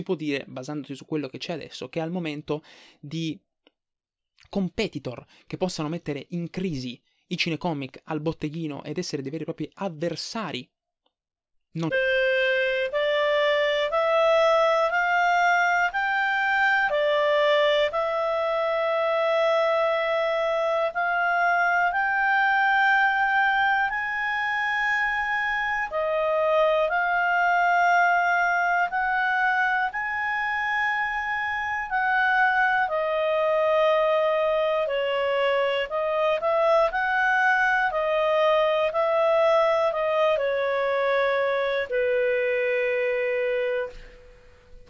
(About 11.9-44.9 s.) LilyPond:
\new Staff \with { instrumentName = "clarinet" } { \time 4/4 \tempo 4 = 60 c''4 d''4 e''4 f''4 | g''4 d''4 e''2~ | e''4 f''4 g''2 | gis''2 dis''4 f''4~ |
f''4 fis''4 gis''2 | fis''4 dis''2 cis''4 | dis''8 e''8 fis''4 dis''4 e''4 | dis''8 cis''4. b'2 | }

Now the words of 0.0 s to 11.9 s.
può dire, basandosi su quello che c'è adesso, che al momento di competitor che possano mettere in crisi i cinecomic al botteghino ed essere dei veri e propri avversari non